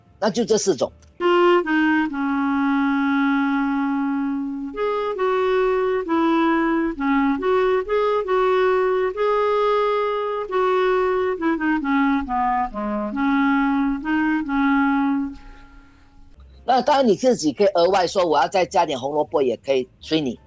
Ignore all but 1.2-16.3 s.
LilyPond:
\new Staff \with { instrumentName = "clarinet" } { \time 4/4 \tempo 4 = 136 f'4 dis'4 cis'2~ | cis'1 | gis'4 fis'2 e'4~ | e'4 cis'4 fis'4 gis'4 |
fis'2 gis'2~ | gis'4 fis'2 e'8 dis'8 | cis'4 b4 gis4 cis'4~ | cis'4 dis'4 cis'2 | }